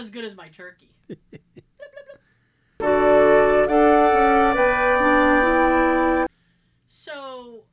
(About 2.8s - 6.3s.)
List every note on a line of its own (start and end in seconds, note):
2.80 3.67 D3
2.80 3.68 F#4
2.80 3.67 A4
2.80 3.67 D5
3.67 4.11 D4
3.67 4.53 A4
3.67 6.27 D5
3.67 4.54 F#5
4.12 4.55 C#4
4.53 6.27 B3
4.53 4.97 B4
4.53 6.27 G5
4.99 5.41 D4
5.41 6.27 E4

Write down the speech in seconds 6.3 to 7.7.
So